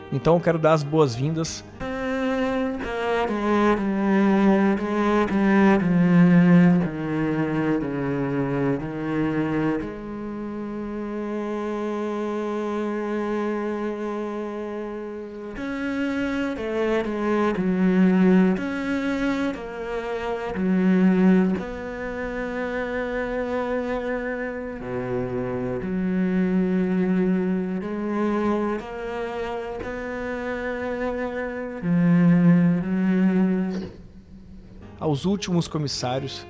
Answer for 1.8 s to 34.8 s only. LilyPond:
\new Staff \with { instrumentName = "cello" } { \time 4/4 \tempo 4 = 60 c'4 ais8 gis8 g4 gis8 g8 | f4 dis4 cis4 dis4 | gis1~ | gis4.~ gis16 cis'4 a8 gis8 fis16~ |
fis8. cis'4 ais4 fis4 b16~ | b2. b,4 | fis2 gis4 ais4 | b2 f4 fis4 | }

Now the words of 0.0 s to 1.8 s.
Então, eu quero dar as boas-vindas